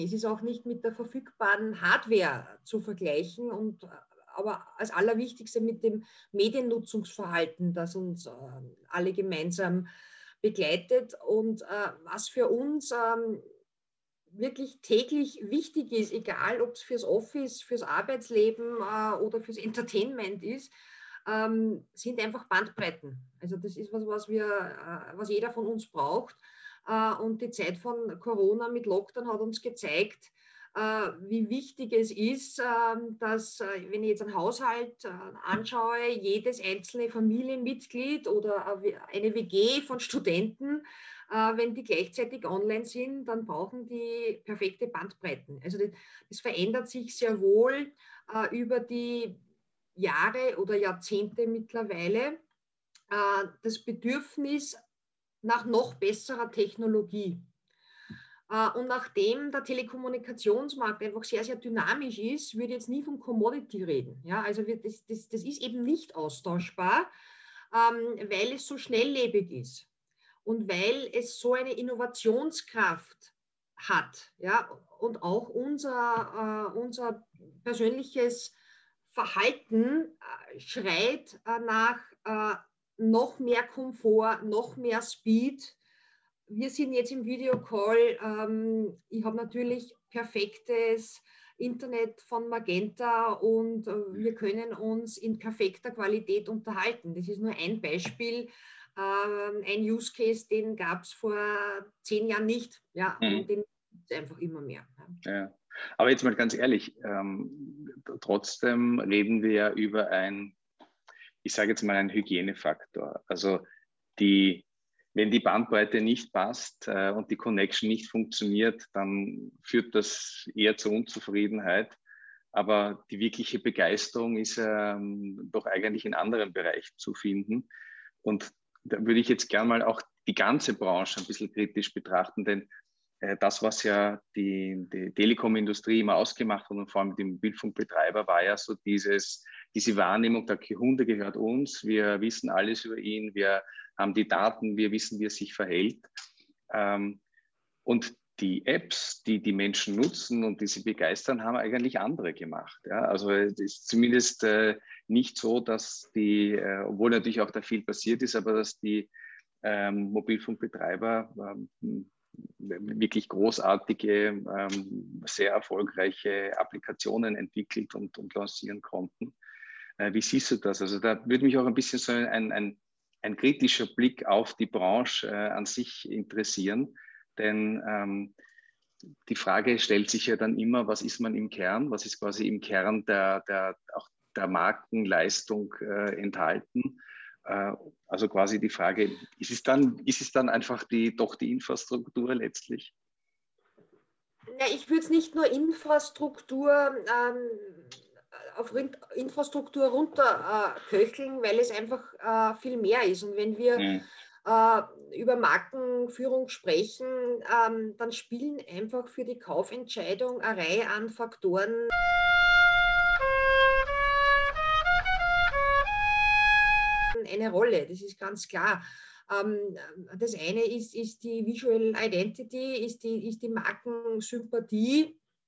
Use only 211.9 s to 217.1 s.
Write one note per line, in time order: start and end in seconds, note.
211.90 213.19 F5
213.19 213.85 C5
213.86 214.52 C#5
214.54 214.84 D#5
214.84 215.01 F5
215.05 215.18 F#5
215.18 215.51 F5
215.51 215.84 C#5
215.84 217.14 G#5